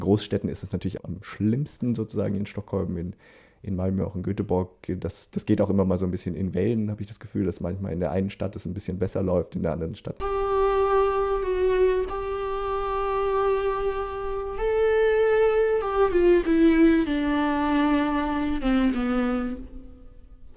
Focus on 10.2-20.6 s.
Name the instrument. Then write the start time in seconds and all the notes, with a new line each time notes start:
viola
10.20 G4
11.42 F#4
12.09 G4
14.58 A4
15.81 G4
16.12 F4
16.45 E4
17.06 D4
18.61 C4
18.94 B3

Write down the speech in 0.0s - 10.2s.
Großstädten ist es natürlich am schlimmsten sozusagen in Stockholm, in in Malmö, auch in Göteborg. Das, das geht auch immer mal so ein bisschen in Wellen, habe ich das Gefühl, dass manchmal in der einen Stadt es ein bisschen besser läuft, in der anderen Stadt